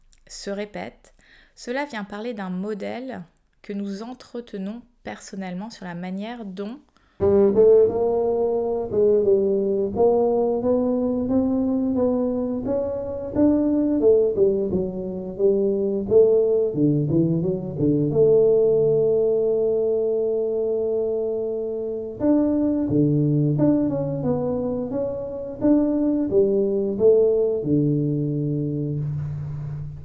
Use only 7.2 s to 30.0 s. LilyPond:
\new Staff \with { instrumentName = "tuba" } { \time 4/4 \tempo 4 = 88 g8 a8 ais4. gis8 g4 | ais4 b4 c'4 b4 | cis'4 d'4 a8 g8 fis4 | g4 a4 d8 e8 fis8 d8 |
a1~ | a2 d'4 d4 | d'8 cis'8 b4 cis'4 d'4 | g4 a4 d2 | }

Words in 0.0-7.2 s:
se répète, cela vient parler d'un modèle que nous entretenons personnellement sur la manière dont